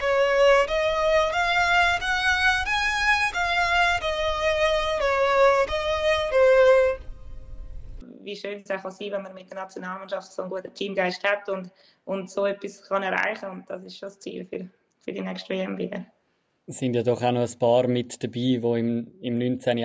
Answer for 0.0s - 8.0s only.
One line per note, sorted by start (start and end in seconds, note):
0.00 0.67 C#5
0.67 1.32 D#5
1.32 1.99 F5
2.00 2.65 F#5
2.65 3.32 G#5
3.33 4.00 F5
4.01 5.00 D#5
5.00 5.66 C#5
5.68 6.31 D#5
6.31 6.97 C5